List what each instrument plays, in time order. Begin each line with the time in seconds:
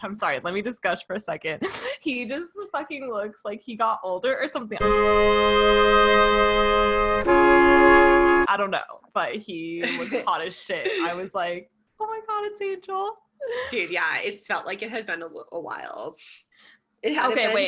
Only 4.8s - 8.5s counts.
4.80 bassoon G#3, clarinet G#4, oboe C5, flute D#5
7.24 bassoon C#3, clarinet F4, oboe G#4, flute C#5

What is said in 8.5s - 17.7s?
I don't know, but he looks hot as shit. I was like, oh my god, it's Angel. Dude. Yeah, it's felt like it had been a, a while. It hadn't Okay, been wait.